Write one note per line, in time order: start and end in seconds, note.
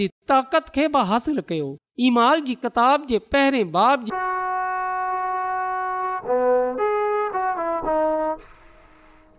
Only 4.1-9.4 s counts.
4.10 6.22 F#4
6.26 6.77 B3
6.77 7.30 G#4
7.32 7.56 F#4
7.56 7.83 E4
7.85 8.38 D#4